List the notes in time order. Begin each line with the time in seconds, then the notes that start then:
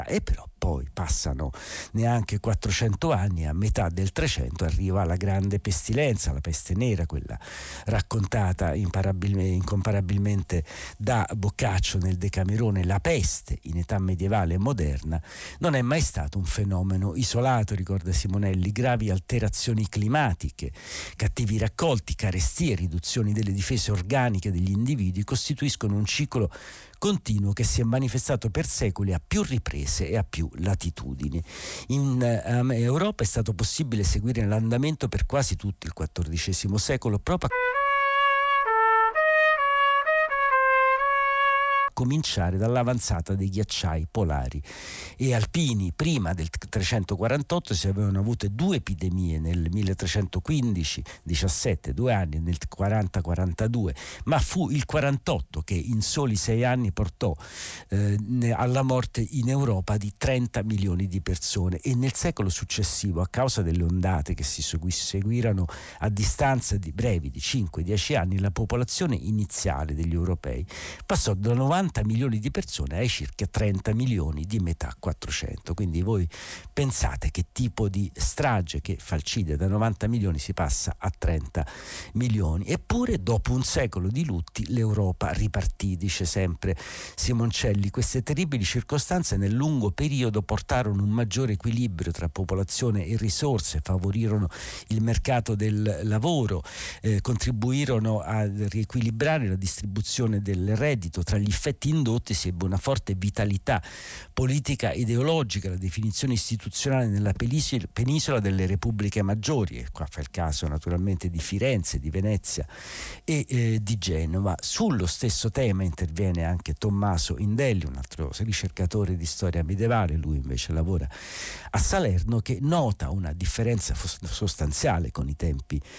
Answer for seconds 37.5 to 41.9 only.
37.50 B4
37.73 C#5
38.65 A4
39.14 D#5
39.57 C#5
40.05 D#5
40.29 C#5
40.51 C5
40.97 C#5